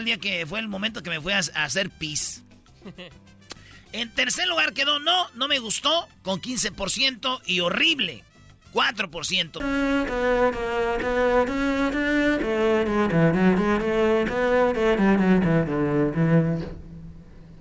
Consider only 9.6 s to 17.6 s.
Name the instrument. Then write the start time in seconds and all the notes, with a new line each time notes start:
cello
9.60 C#4
10.08 B3
10.53 A#3
11.02 B3
11.47 C#4
11.93 D4
12.42 A3
12.86 G#3
13.11 E3
13.34 F#3
13.57 G#3
13.80 A3
14.28 B3
14.75 A3
14.97 G3
15.18 F#3
15.44 E3
15.66 D3
16.14 E3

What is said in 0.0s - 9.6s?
día que fue el momento que me fui a, a hacer pis. En tercer lugar quedó no, no me gustó, con 15% y horrible, 4%,